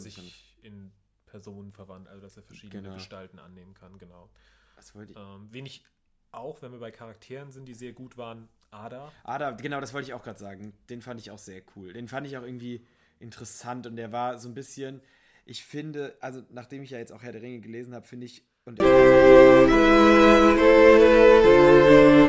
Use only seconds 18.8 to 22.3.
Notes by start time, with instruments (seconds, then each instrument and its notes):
18.80 cello C3, viola E4, violin G4 C5
19.67 cello G#3, violin B4 E5
20.56 cello A3, violin A4 C5
20.99 violin B4
21.42 cello D3, viola F4, violin C5
21.88 viola D4